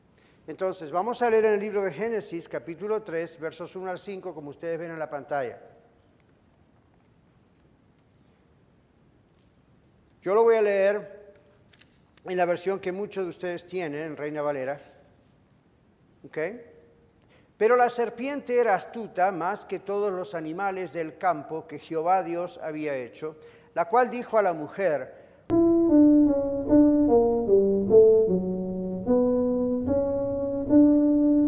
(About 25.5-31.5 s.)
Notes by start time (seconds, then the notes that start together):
25.50 E4
25.89 D4
26.26 C#4
26.69 D4
27.08 A#3
27.47 G3
27.90 A3
28.27 F#3
29.06 B3
29.86 C#4
30.69 D4